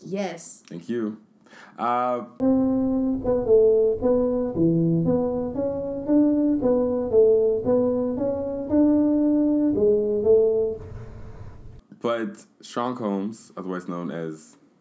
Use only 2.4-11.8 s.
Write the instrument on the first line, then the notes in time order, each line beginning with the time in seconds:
tuba
2.40 C4
3.24 B3
3.45 A3
4.02 B3
4.55 E3
5.05 B3
5.54 C#4
6.06 D4
6.61 B3
7.10 A3
7.65 B3
8.17 C#4
8.69 D4
9.75 G#3
10.23 A3